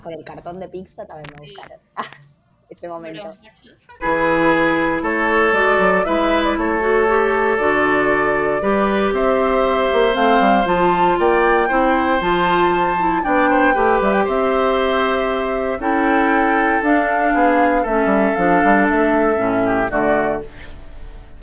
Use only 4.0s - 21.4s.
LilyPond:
<<
  \new Staff \with { instrumentName = "flute" } { \time 4/4 \tempo 4 = 117 b'2 cis''4 d''4 | e''8. d''16 cis''2 d''4~ | d''2 e''2 | f''4 a''4 g''2 |
a''2 g''4. e''16 g''16 | e''2. g''4~ | g''4 f''2 e''4 | f''4 e''2 d''4 | }
  \new Staff \with { instrumentName = "oboe" } { \time 4/4 gis'2 a'2 | b'4 a'2.~ | a'4 b'4 c''2~ | c''2 d''4 c''4~ |
c''2 d''8 c''8 b'4 | c''2. a'4~ | a'2 gis'4 a'4~ | a'2~ a'8 g'8 fis'4 | }
  \new Staff \with { instrumentName = "clarinet" } { \time 4/4 e'2. fis'4 | e'4. fis'8 g'4 fis'4~ | fis'4 g'2. | c'4 f'2 e'4 |
f'4. e'8 d'4 g'4~ | g'2. e'4~ | e'4 d'2 cis'4 | d'2 cis'4 a4 | }
  \new Staff \with { instrumentName = "bassoon" } { \time 4/4 e2 a4 gis8 fis8 | gis4 a2 d4~ | d4 g4 c'4. ais8 | a8 g8 f4 ais4 c'4 |
f2 b4 a8 g8 | c'2. cis'4~ | cis'4 d'4 b4 a8 g8 | f8 g8 a4 a,4 d4 | }
>>